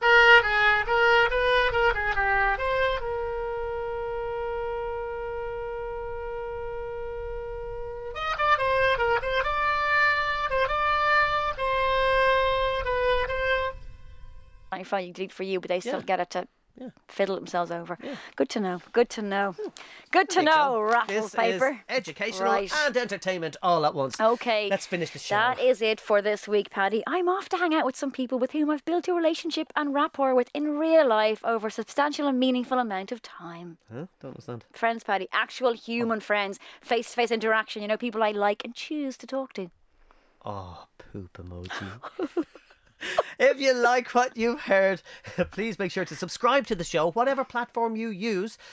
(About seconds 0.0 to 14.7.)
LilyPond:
\new Staff \with { instrumentName = "oboe" } { \time 4/4 \tempo 4 = 140 ais'4 gis'4 ais'4 b'4 | ais'8 gis'8 g'4 c''4 ais'4~ | ais'1~ | ais'1~ |
ais'2. dis''8 d''8 | c''4 ais'8 c''8 d''2~ | d''8 c''8 d''2 c''4~ | c''2 b'4 c''4 | }